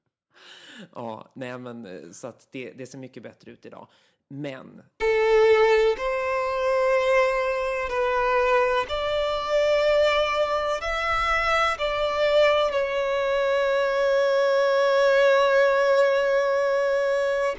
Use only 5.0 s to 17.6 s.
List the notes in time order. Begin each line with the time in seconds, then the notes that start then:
5.00 A4
5.97 C5
7.89 B4
8.88 D5
10.81 E5
11.78 D5
12.72 C#5